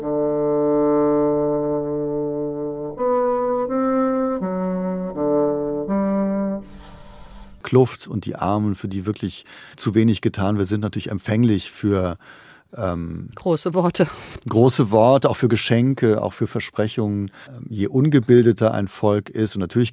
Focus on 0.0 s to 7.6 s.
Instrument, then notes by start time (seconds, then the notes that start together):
bassoon
0.00 D3
2.96 B3
3.67 C4
4.40 F#3
5.14 D3
5.87 G3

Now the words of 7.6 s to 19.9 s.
Kluft und die Armen, für die wirklich zu wenig getan wird, sind natürlich empfänglich für ähm, große Worte. Große Worte, auch für Geschenke, auch für Versprechungen. Ähm, je ungebildeter ein Volk ist, und natürlich